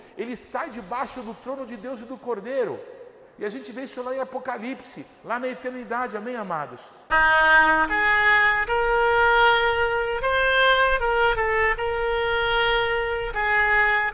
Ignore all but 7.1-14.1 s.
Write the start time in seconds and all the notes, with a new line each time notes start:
7.10 D#4
7.89 G#4
8.67 A#4
10.22 C5
11.00 A#4
11.35 A4
11.77 A#4
13.34 G#4